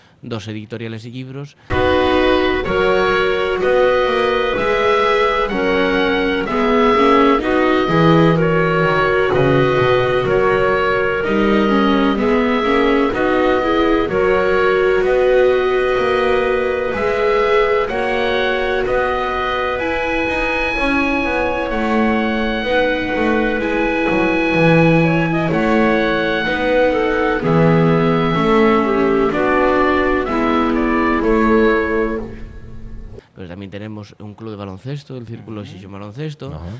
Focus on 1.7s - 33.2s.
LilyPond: <<
  \new Staff \with { instrumentName = "oboe" } { \time 4/4 \tempo 4 = 63 b'4 cis''4 dis''4 e''4 | fis''4 e''4 dis''4 cis''4 | dis''4 cis''4 dis''4 e''4 | dis''4 cis''4 dis''2 |
e''4 fis''4 dis''4 gis''4~ | gis''4 fis''2 gis''4~ | gis''4 fis''2 e''4~ | e''4 d''4 e''8 d''8 cis''4 | }
  \new Staff \with { instrumentName = "clarinet" } { \time 4/4 fis'4 ais'4 b'2 | ais'4 gis'4 fis'8 gis'8 ais'4 | b'4 ais'2 gis'4 | fis'8 gis'8 ais'4 b'2~ |
b'4 cis''4 b'2 | cis''2 b'2~ | b'8 cis''16 dis''16 cis''4 b'8 a'8 gis'4 | a'8 g'8 fis'4 e'2 | }
  \new Staff \with { instrumentName = "viola" } { \time 4/4 dis'4 fis'2 gis'4 | cis'4 b8 cis'8 dis'8 e'8 fis'4~ | fis'2 dis'8 cis'8 b8 cis'8 | dis'8 e'8 fis'2. |
gis'4 fis'2 e'4~ | e'2 dis'4 e'4~ | e'2 dis'4 b4 | cis'4 d'4 b4 a4 | }
  \new Staff \with { instrumentName = "double bass" } { \time 4/4 b4 fis4 b8 ais8 gis4 | fis4 gis8 ais8 b8 e4 dis8 | cis8 b,8 fis4 g4 gis8 ais8 | b4 fis4 b4 ais4 |
gis4 ais4 b4 e'8 dis'8 | cis'8 b8 a4 b8 a8 gis8 fis8 | e4 a4 b4 e4 | a4 b4 gis4 a4 | }
>>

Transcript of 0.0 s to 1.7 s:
dos editoriales de libros,